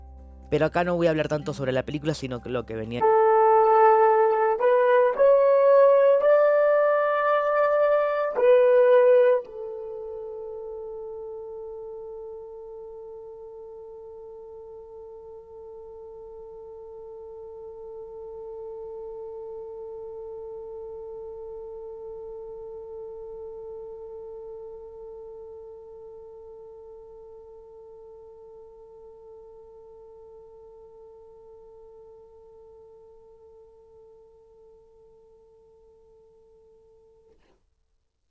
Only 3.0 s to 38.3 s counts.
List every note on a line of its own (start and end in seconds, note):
3.00 4.59 A4
4.59 5.13 B4
5.16 6.21 C#5
6.21 8.35 D5
8.36 9.43 B4
9.44 37.30 A4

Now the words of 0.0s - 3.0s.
Pero acá no voy a hablar tanto sobre la película, sino que lo que venía